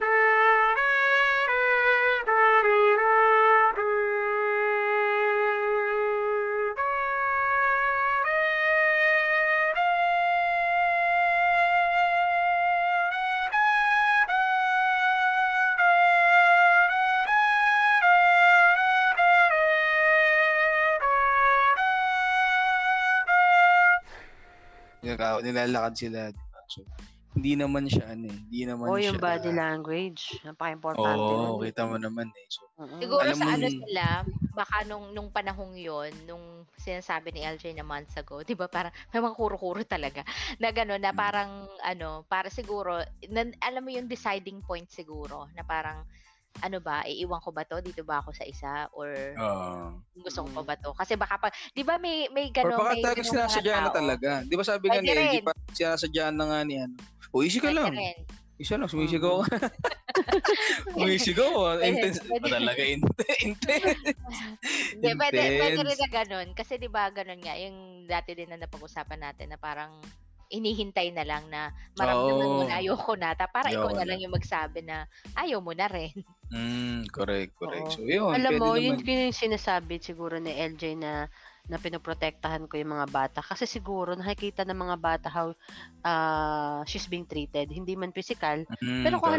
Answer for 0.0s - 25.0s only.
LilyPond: \new Staff \with { instrumentName = "trumpet" } { \time 4/4 \tempo 4 = 80 a'4 cis''4 b'4 a'8 gis'8 | a'4 gis'2.~ | gis'4 cis''2 dis''4~ | dis''4 f''2.~ |
f''4. fis''8 gis''4 fis''4~ | fis''4 f''4. fis''8 gis''4 | f''4 fis''8 f''8 dis''2 | cis''4 fis''2 f''4 | }